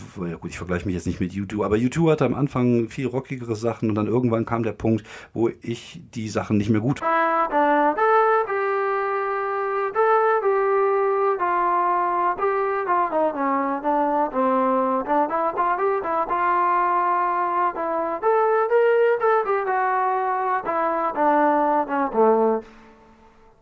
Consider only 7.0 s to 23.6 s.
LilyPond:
\new Staff \with { instrumentName = "trombone" } { \time 4/4 \tempo 4 = 123 e'4 d'4 a'4 g'4~ | g'2 a'4 g'4~ | g'4 f'2 g'4 | f'8 dis'8 cis'4 d'4 c'4~ |
c'8 d'8 e'8 f'8 g'8 e'8 f'4~ | f'2 e'4 a'4 | ais'4 a'8 g'8 fis'2 | e'4 d'4. cis'8 a4 | }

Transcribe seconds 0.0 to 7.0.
ja gut, ich vergleiche mich jetzt nicht mit YouTube, aber YouTube hatte am Anfang viel rockigere Sachen und dann irgendwann kam der Punkt, wo ich die Sachen nicht mehr gut